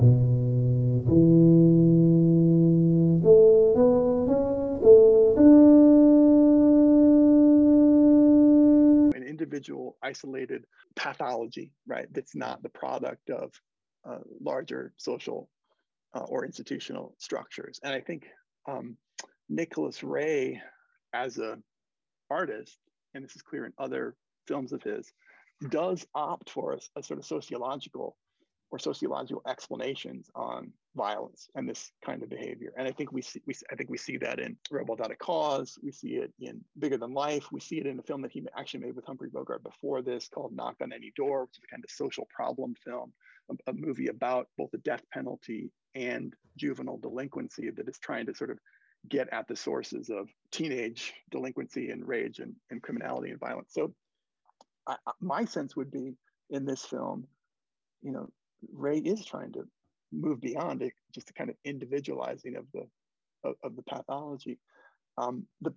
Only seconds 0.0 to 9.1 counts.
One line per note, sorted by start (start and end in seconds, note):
0.00 1.07 B2
1.07 3.21 E3
3.23 3.75 A3
3.75 4.27 B3
4.27 4.80 C#4
4.82 5.36 A3
5.36 9.11 D4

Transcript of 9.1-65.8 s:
an individual isolated pathology right that's not the product of uh, larger social uh, or institutional structures. And I think um, Nicholas Ray, as a artist, and this is clear in other films of his, does opt for a, a sort of sociological or sociological explanations on violence and this kind of behavior. And I think we see, we, I think we see that in Rebel Without a Cause. We see it in Bigger Than Life. We see it in a film that he actually made with Humphrey Bogart before this called Knock on Any Door, which is a kind of social problem film, a, movie about both the death penalty and juvenile delinquency that is trying to sort of get at the sources of teenage delinquency and rage and, and criminality and violence. So I, my sense would be in this film, you know, Ray is trying to move beyond it, just a kind of individualizing of the of, of the pathology. Um, the,